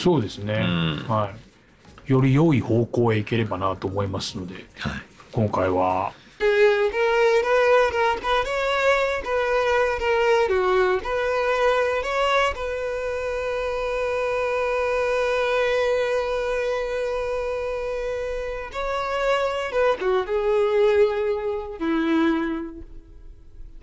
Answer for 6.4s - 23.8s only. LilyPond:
\new Staff \with { instrumentName = "violin" } { \time 4/4 \tempo 4 = 117 gis'4 ais'4 b'4 ais'8 b'8 | cis''4. b'4. ais'4 | fis'4 b'2 cis''4 | b'1~ |
b'1~ | b'1 | cis''2 b'8 fis'8 gis'4~ | gis'2 e'2 | }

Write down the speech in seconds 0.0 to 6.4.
そうですね、うん。はい。より良い方向へ行ければなと思いますのではい。今回は